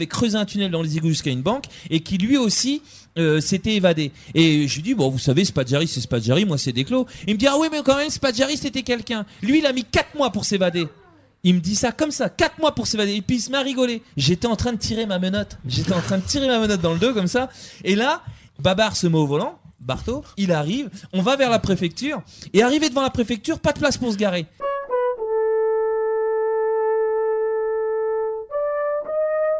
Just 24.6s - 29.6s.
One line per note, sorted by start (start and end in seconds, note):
24.60 24.87 C#5
24.89 25.17 B4
25.17 28.49 A4
28.49 29.05 D5
29.05 29.60 D#5